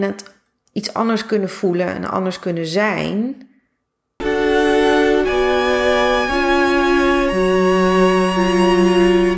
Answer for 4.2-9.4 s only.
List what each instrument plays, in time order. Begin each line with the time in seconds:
4.20 cello D4, viola F#4, violin A4 F#5
5.24 cello B3, violin D5 G#5
6.27 cello C#4, viola F4, violin C#5
7.28 cello F#3, viola F#4, violin A#5
8.35 viola F4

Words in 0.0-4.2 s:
het iets anders kunnen voelen en anders kunnen zijn,